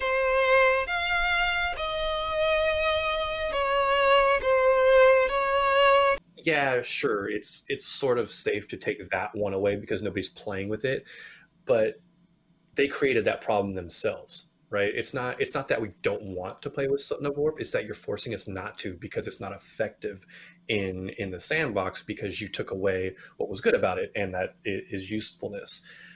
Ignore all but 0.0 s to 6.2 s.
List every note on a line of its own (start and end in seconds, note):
0.00 0.86 C5
0.87 1.75 F5
1.76 3.52 D#5
3.52 4.40 C#5
4.42 5.29 C5
5.29 6.17 C#5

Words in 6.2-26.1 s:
yeah, sure, it's it's sort of safe to take that one away because nobody's playing with it, but they created that problem themselves, right? It's not it's not that we don't want to play with Nova Warp; it's that you're forcing us not to because it's not effective in in the sandbox because you took away what was good about it, and that is usefulness.